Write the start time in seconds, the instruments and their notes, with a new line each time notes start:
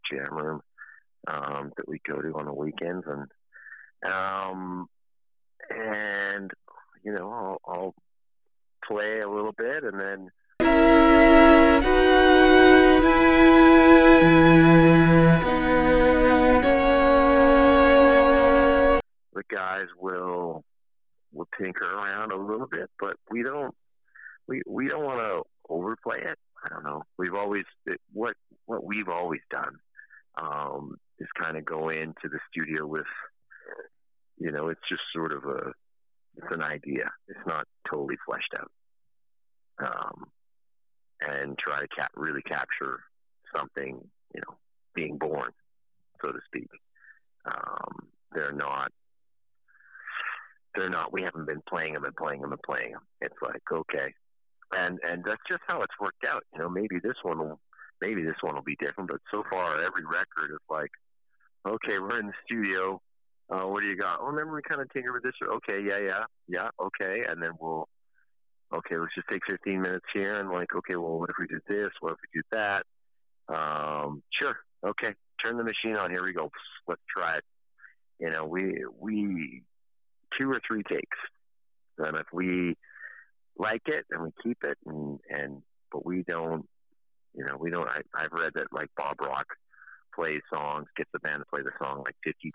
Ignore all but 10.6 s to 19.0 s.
10.60 cello C#4, viola E4, violin A#4 E5
11.81 cello D#4, viola F#4, violin B4 F#5
13.01 viola E4, cello E4, violin G#5
14.21 cello E3
15.42 cello B3, viola D#4, violin F#5
16.61 cello A#3, viola C#4, violin C#5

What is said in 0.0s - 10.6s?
jam room um, that we go to on the weekends, and um, and you know, I'll, I'll play a little bit, and then